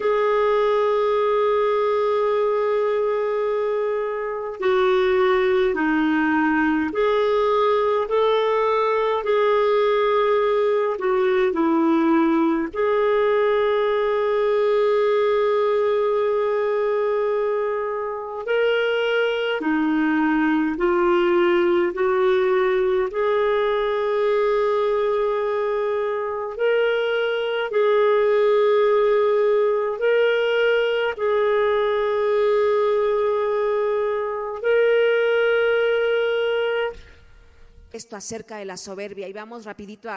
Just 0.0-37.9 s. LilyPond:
\new Staff \with { instrumentName = "clarinet" } { \time 4/4 \tempo 4 = 52 gis'1 | fis'4 dis'4 gis'4 a'4 | gis'4. fis'8 e'4 gis'4~ | gis'1 |
ais'4 dis'4 f'4 fis'4 | gis'2. ais'4 | gis'2 ais'4 gis'4~ | gis'2 ais'2 | }